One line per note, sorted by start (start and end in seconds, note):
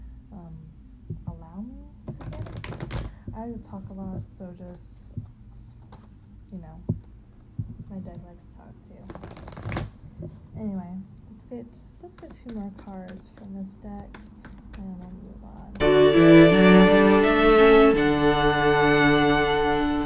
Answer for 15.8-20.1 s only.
15.80 16.15 D3
15.80 16.13 F#4
15.80 20.05 A4
15.80 17.21 D5
16.13 16.51 E3
16.13 16.48 E4
16.49 16.87 F#3
16.49 17.56 D4
16.88 17.24 G3
17.22 17.93 A3
17.22 17.93 E5
17.57 17.93 C#4
17.93 20.05 D3
17.93 20.05 D4
17.93 20.05 F#5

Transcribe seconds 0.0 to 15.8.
um, allow me to get. I talk a lot, so just, you know, my deck likes to talk too. Anyway, let's get let's get two more cards from this deck and we'll move on.